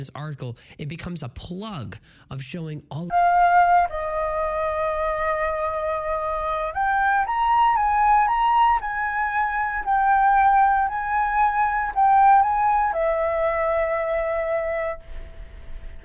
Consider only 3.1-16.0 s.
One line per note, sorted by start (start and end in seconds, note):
3.10 3.88 F5
3.89 6.73 D#5
6.73 7.25 G5
7.26 7.76 A#5
7.76 8.27 G#5
8.27 8.79 A#5
8.81 9.84 G#5
9.85 10.88 G5
10.88 11.92 G#5
11.95 12.42 G5
12.42 12.93 G#5
12.93 14.99 E5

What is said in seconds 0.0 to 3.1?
this article, it becomes a plug of showing all